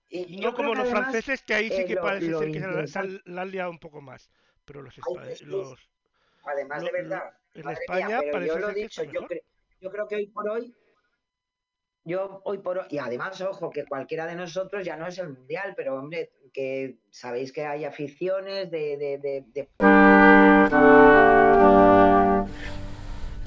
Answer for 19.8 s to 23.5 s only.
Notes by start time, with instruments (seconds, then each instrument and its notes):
19.80 bassoon G3, clarinet D4, oboe G4, flute A#4
20.69 bassoon D3, clarinet C4, oboe F#4, flute A4
21.13 clarinet A#3, flute G4
21.57 bassoon G2, oboe D4